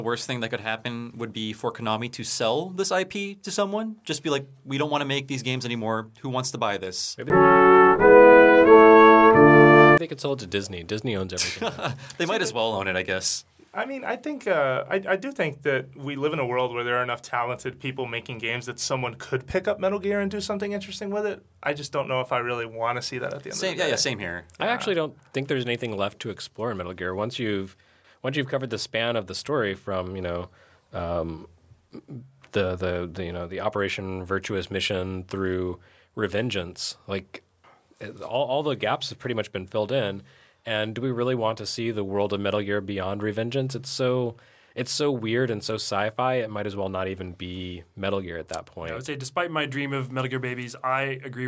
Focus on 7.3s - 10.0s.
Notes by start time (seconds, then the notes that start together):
7.30 F#3 C#4 F#4 A4
7.98 G#3 B3 E4 B4
8.65 A3 C#5
9.33 D3 F4 D5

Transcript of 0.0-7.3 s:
worst thing that could happen would be for Konami to sell this IP to someone. Just be like, we don't want to make these games anymore. Who wants to buy this? Maybe